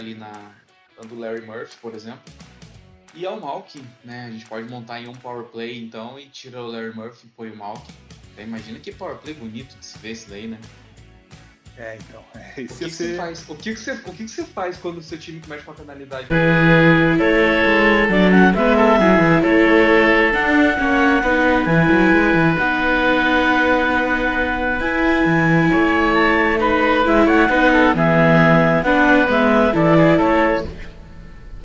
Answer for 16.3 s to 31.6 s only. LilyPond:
<<
  \new Staff \with { instrumentName = "clarinet" } { \time 4/4 \tempo 4 = 134 b'2 cis''2 | d''8 fis''8 e''2 cis''4~ | cis''4 fis''2. | gis''2 fis''2~ |
fis''2. gis''4~ | gis''2 a''4 b''4 | e''8 fis''4. e''2 | fis''4 e''4 d''4 cis''4 | }
  \new Staff \with { instrumentName = "oboe" } { \time 4/4 gis'2 a'2~ | a'4 b'8 a'8 gis'4 a'4~ | a'2 cis''4 b'4~ | b'1~ |
b'1~ | b'4 cis''2 b'4~ | b'8 cis''8 b'8 a'8 gis'2 | b'2 a'8 gis'8 a'4 | }
  \new Staff \with { instrumentName = "viola" } { \time 4/4 e'1 | d'8 cis'8 b4 e'2~ | e'4 d'4 cis'4 dis'4 | e'2 dis'2~ |
dis'2. e'4~ | e'2. dis'4 | e'4 dis'4 b2 | d'4 b4 e'2 | }
  \new Staff \with { instrumentName = "cello" } { \time 4/4 e2 a4 gis4 | fis4 gis4 fis8 e8 a4~ | a4 d'4 ais4 b4 | e8 fis8 gis8 e8 b2~ |
b2. e'4 | e4 a2. | gis8 a8 b4 e2 | b4 gis4 e4 a4 | }
>>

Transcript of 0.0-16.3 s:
ali na do Larry Murphy, por exemplo. E ao Malkin, né? A gente pode montar em um power play então e tira o Larry Murphy e põe o Malkin. Então, imagina que power play bonito de se ver esse daí, né? É, então. É, o que, que você faz? O que, que, você, o que, que você faz quando o seu time começa com a penalidade